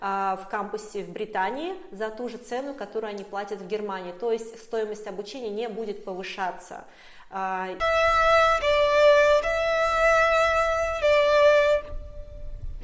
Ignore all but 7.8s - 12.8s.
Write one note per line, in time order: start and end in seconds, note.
7.80 8.60 E5
8.61 9.41 D5
9.43 11.01 E5
11.01 11.81 D5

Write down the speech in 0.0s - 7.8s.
в кампусе в Британии за ту же цену, которую они платят в Германии. То есть стоимость обучения не будет повышаться. Э,